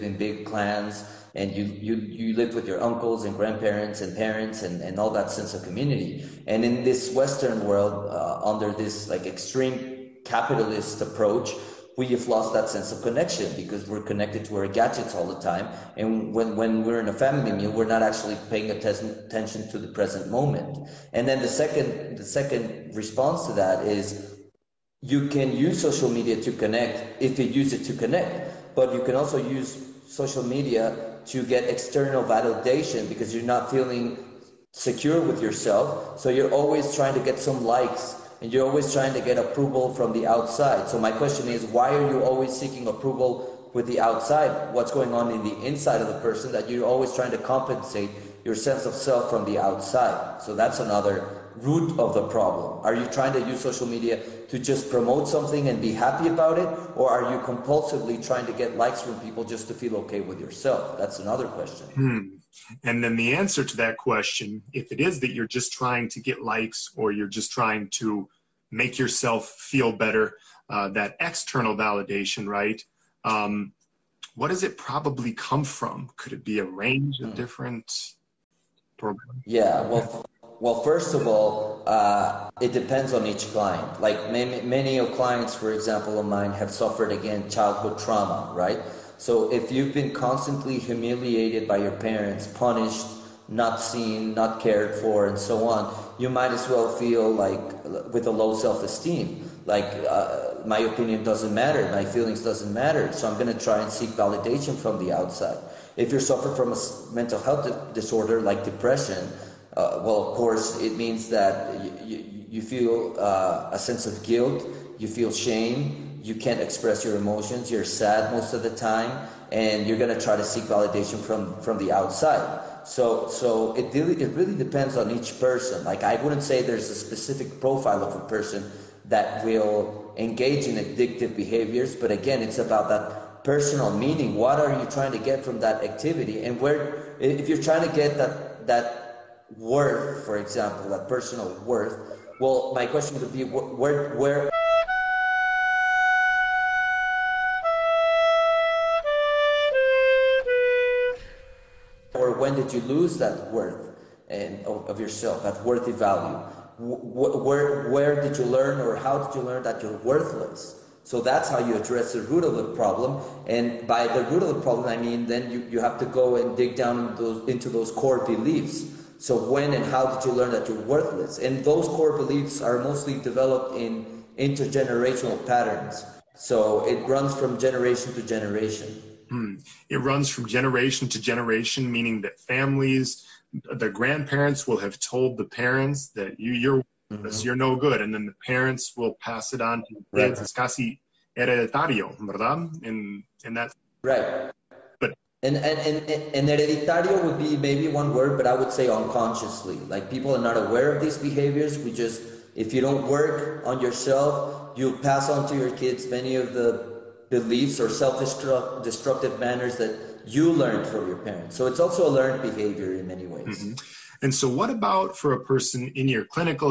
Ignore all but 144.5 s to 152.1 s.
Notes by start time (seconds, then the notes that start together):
144.50 E5
144.86 F#5
147.62 E5
149.03 D5
149.72 C5
150.45 B4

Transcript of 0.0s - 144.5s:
in big clans and you, you, you lived with your uncles and grandparents and parents and, and all that sense of community. And in this Western world, uh, under this like extreme capitalist approach, we have lost that sense of connection because we're connected to our gadgets all the time. And when, when we're in a family meal, we're not actually paying attention to the present moment. And then the second, the second response to that is you can use social media to connect if you use it to connect, but you can also use social media to get external validation because you're not feeling secure with yourself. So you're always trying to get some likes and you're always trying to get approval from the outside. So my question is, why are you always seeking approval with the outside? What's going on in the inside of the person that you're always trying to compensate your sense of self from the outside? So that's another root of the problem. Are you trying to use social media to just promote something and be happy about it? Or are you compulsively trying to get likes from people just to feel okay with yourself? That's another question. Hmm. And then the answer to that question, if it is that you're just trying to get likes or you're just trying to make yourself feel better, uh, that external validation, right? Um, what does it probably come from? Could it be a range of hmm. different programs? Yeah, well, well, first of all, uh, it depends on each client. Like many, many of clients, for example, of mine have suffered again childhood trauma, right? So if you've been constantly humiliated by your parents, punished, not seen, not cared for, and so on, you might as well feel like with a low self-esteem. Like uh, my opinion doesn't matter, my feelings doesn't matter, so I'm going to try and seek validation from the outside. If you're suffering from a mental health disorder like depression, uh, well, of course, it means that you, you, you feel uh, a sense of guilt, you feel shame, you can't express your emotions, you're sad most of the time, and you're going to try to seek validation from, from the outside. So, so it really, it really depends on each person. Like, I wouldn't say there's a specific profile of a person that will engage in addictive behaviors, but again, it's about that personal meaning. What are you trying to get from that activity? And where, if you're trying to get that, that worth, for example, that personal worth, well, my question would be where, where